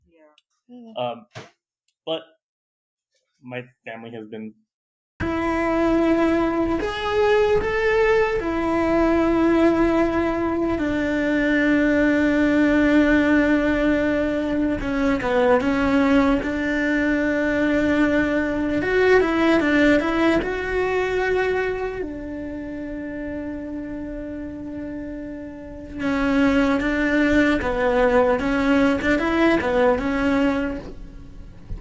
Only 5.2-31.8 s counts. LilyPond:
\new Staff \with { instrumentName = "cello" } { \time 4/4 \tempo 4 = 75 e'2 gis'4 a'4 | e'2. d'4~ | d'1 | cis'8 b8 cis'4 d'2~ |
d'4 fis'8 e'8 d'8 e'8 fis'4~ | fis'4 d'2.~ | d'2 cis'4 d'4 | b4 cis'8. d'16 e'8 b8 cis'4 | }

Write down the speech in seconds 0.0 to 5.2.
Yeah. Um, but my family has been